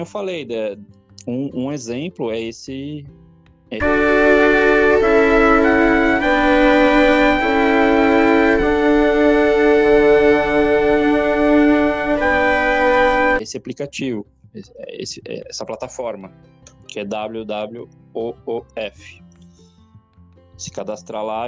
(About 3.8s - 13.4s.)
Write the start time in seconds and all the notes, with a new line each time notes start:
3.80 D4 F#4 A4 D5
5.01 C#4 E4 E5
5.63 F#5
6.19 B3 D4 B4 G5
7.39 C#4 E4 A4
8.58 D4 F#5
9.81 D3
10.99 D4
12.16 B3 B4 G5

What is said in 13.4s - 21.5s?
esse aplicativo esse, essa plataforma, que é WWOOF. Se cadastrar lá